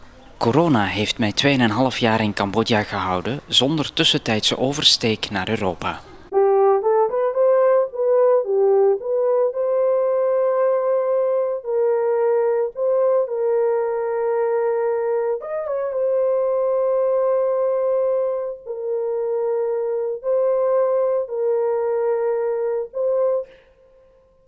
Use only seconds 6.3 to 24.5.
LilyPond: \new Staff \with { instrumentName = "horn" } { \time 4/4 \tempo 4 = 112 g'4 a'8 b'8 c''4 b'4 | g'4 b'4 c''2~ | c''2 ais'2 | c''4 ais'2.~ |
ais'4 dis''8 cis''8 c''2~ | c''2. ais'4~ | ais'2 c''2 | ais'2. c''4 | }